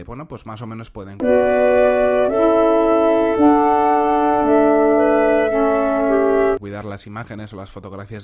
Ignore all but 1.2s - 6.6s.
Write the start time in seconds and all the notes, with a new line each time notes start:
1.20 B3 F#4 B4 D5
2.27 C#4 A4 E5
2.33 E4
3.35 D4 F#5
4.43 A3 E5
4.96 B4
5.48 C#4 A4
6.08 G4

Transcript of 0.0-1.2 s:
bueno, pues más o menos pueden